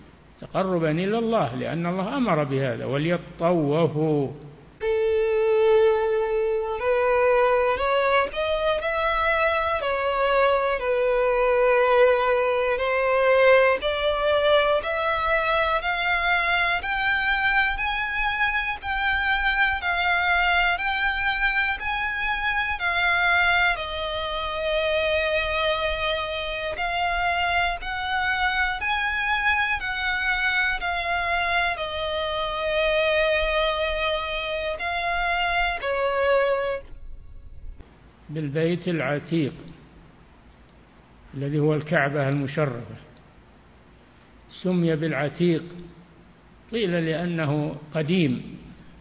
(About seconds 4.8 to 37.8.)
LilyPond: \new Staff \with { instrumentName = "violin" } { \time 4/4 \tempo 4 = 60 a'2 b'4 cis''8 dis''8 | e''4 cis''4 b'2 | c''4 d''4 e''4 f''4 | g''4 gis''4 g''4 f''4 |
g''4 gis''4 f''4 dis''4~ | dis''2 f''4 fis''4 | gis''4 fis''4 f''4 dis''4~ | dis''2 f''4 cis''4 | }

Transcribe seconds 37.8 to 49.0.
بالبيت العتيق الذي هو الكعبة المشرفة. سمي بالعتيق قيل لأنه قديم